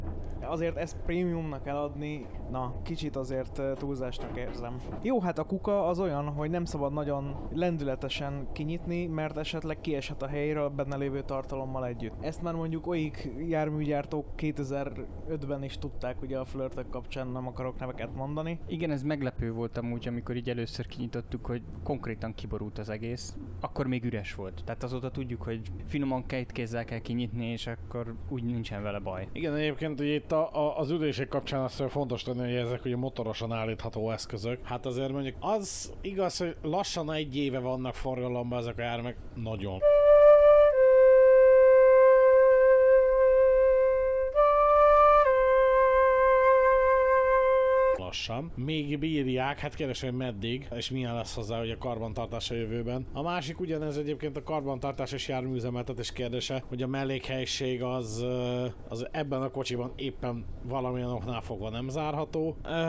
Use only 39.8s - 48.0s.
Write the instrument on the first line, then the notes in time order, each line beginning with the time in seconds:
flute
39.80 D5
40.71 C5
44.34 D5
45.24 C5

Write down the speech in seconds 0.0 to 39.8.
Azért ezt prémiumnak eladni, na, kicsit azért túlzásnak érzem. Jó, hát a kuka az olyan, hogy nem szabad nagyon lendületesen kinyitni, mert esetleg kieshet a helyéről benne lévő tartalommal együtt. Ezt már mondjuk olyik járműgyártók 2005-ben is tudták, ugye a flörtök kapcsán nem akarok neveket mondani. Igen, ez meglepő volt amúgy, amikor így először kinyitottuk, hogy konkrétan kiborult az egész. Akkor még üres volt. Tehát azóta tudjuk, hogy finoman két kézzel kell kinyitni, és akkor úgy nincsen vele baj. Igen, egyébként ugye itt a, a, az ülések kapcsán azt fontos tenni, hogy ezek ugye motorosan állítható eszközök. Hát azért mondjuk az igaz, hogy lassan egy éve vannak forgalomban ezek a járművek, nagyon